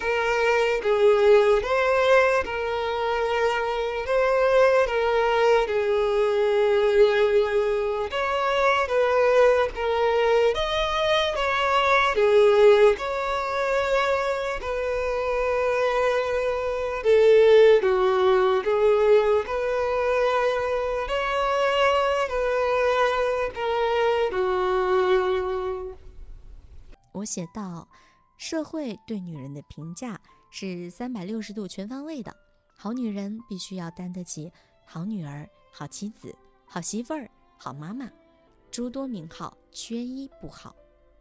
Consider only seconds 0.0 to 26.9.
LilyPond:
\new Staff \with { instrumentName = "violin" } { \time 4/4 \tempo 4 = 74 ais'4 gis'4 c''4 ais'4~ | ais'4 c''4 ais'4 gis'4~ | gis'2 cis''4 b'4 | ais'4 dis''4 cis''4 gis'4 |
cis''2 b'2~ | b'4 a'4 fis'4 gis'4 | b'2 cis''4. b'8~ | b'4 ais'4 fis'2 | }